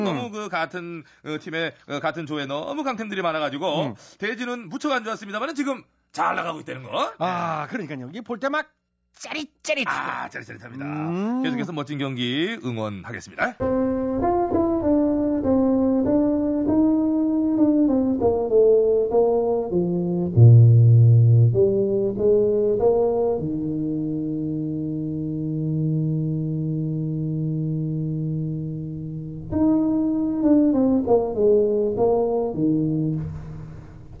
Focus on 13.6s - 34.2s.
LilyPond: \new Staff \with { instrumentName = "tuba" } { \time 4/4 \tempo 4 = 98 c'4 f'8 e'8 d'4 c'4 | d'4 dis'4. d'8 c'8 ais8 | a4 ais4 f4 ais,4~ | ais,4 g4 gis4 ais4 |
dis1~ | dis1~ | dis2 dis'4. d'8 | c'8 ais8 gis4 ais4 dis4 | }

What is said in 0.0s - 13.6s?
너무 그 같은 어, 팀에, 어, 같은 조에 너무 강팀들이 많아가지고, 음. 대지는 무척 안 좋았습니다만 지금 잘 나가고 있다는 거. 아 그러니까요. 이게 볼 때 막 짜릿짜릿. 아, 짜릿짜릿합니다. 음. 계속해서 멋진 경기 응원하겠습니다.